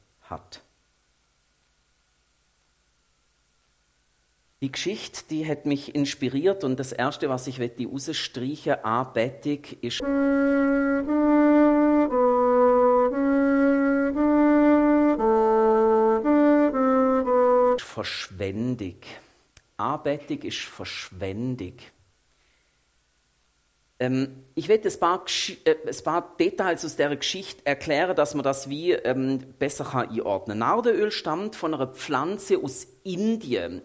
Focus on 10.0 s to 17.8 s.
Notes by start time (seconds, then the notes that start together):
10.00 C#4
11.06 D4
12.09 B3
13.10 C#4
14.14 D4
15.17 A3
16.22 D4
16.72 C4
17.24 B3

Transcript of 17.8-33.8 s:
verschwendig. Anbettig ist verschwendig. Ähm, ich werde ein paar, äh, ein paar Details aus der Geschichte erklären, dass man das wie ähm, besser kann einordnen kann. Nardenöl stammt von einer Pflanze aus Indien.